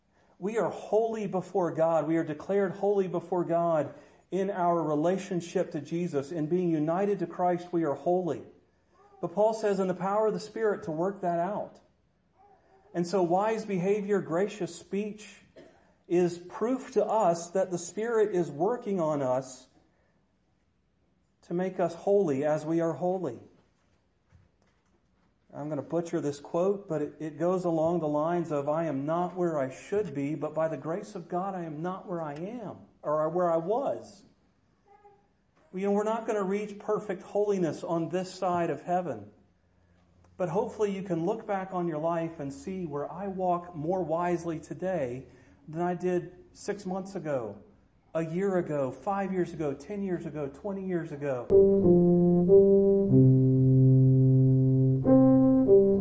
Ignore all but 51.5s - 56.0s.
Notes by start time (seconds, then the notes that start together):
51.50 G3
51.83 F3
52.47 G3
53.09 C3
55.05 C4
55.66 G3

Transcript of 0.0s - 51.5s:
We are holy before God. We are declared holy before God in our relationship to Jesus. In being united to Christ, we are holy. But Paul says in the power of the Spirit to work that out. And so wise behavior, gracious speech, is proof to us that the Spirit is working on us to make us holy as we are holy. I'm going to butcher this quote, but it, it, goes along the lines of, I am not where I should be, but by the grace of God, I am not where I am, or where I was. You know, we're not going to reach perfect holiness on this side of heaven. But hopefully you can look back on your life and see where I walk more wisely today than I did six months ago, a year ago, five years ago, ten years ago, twenty years ago.